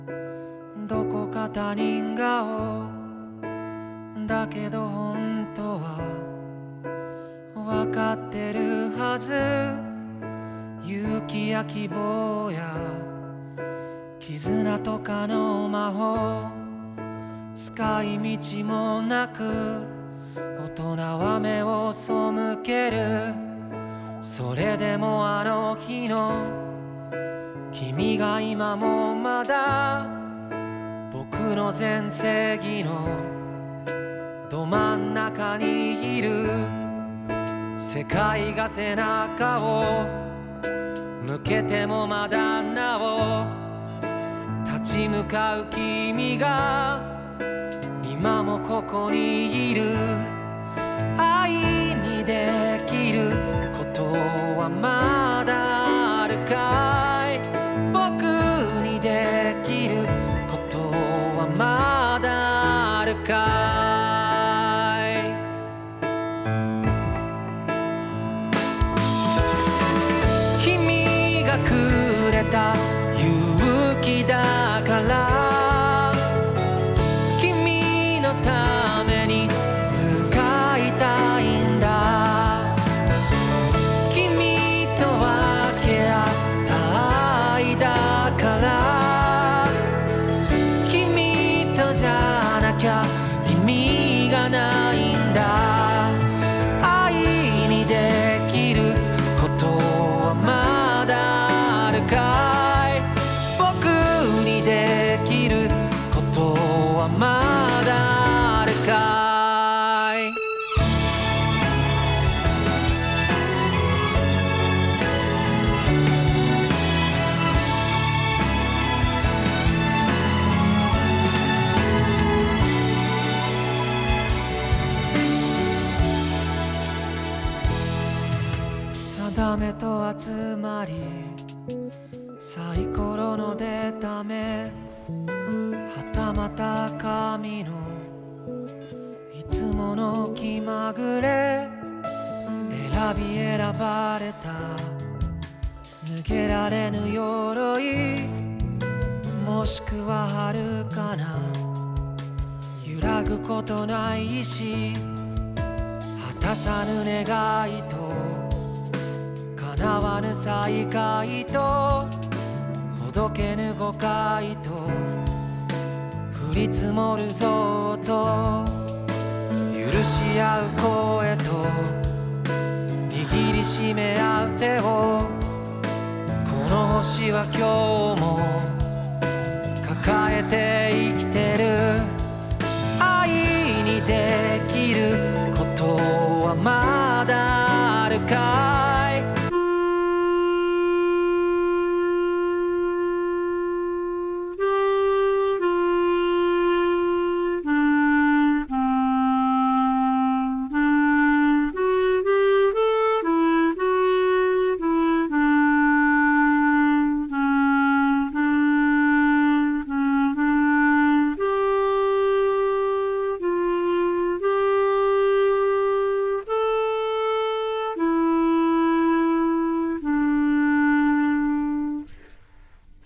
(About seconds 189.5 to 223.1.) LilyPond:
\new Staff \with { instrumentName = "clarinet" } { \time 4/4 \tempo 4 = 59 f'1~ | f'4 g'4 f'2 | d'4 c'2 d'4 | fis'8 g'8 a'8 e'8 fis'4 e'8 d'8~ |
d'4. cis'4 d'4. | cis'8 d'4 g'2 f'8~ | f'8 g'2 a'4. | e'2 d'2 | }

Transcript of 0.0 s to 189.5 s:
どこか他人顔だけど本当はかってるはず勇気や希望や絆とかの魔法使い道もなく大人は目を背けるそれでもあの日の君が今もまだ僕の全盛期のど真ん中にいる世界が背中を向けてもまだなお立ち向かう君が今もここにいる愛にできることはまだあるかい僕にできることはまだあるかいた勇気だから」はまだあるかいめと集まりサイコロの出た目また神のいつもの気まぐれ選び選ばれた抜けられぬ鎧もしくは遥かな揺らぐことないし果たさぬ願いと叶わぬ再会とほどけぬ誤解と降り積もるぞと許し合う声と握りしめ合う手をこの星は今日も抱えて生きてる愛にできることはまだあるかい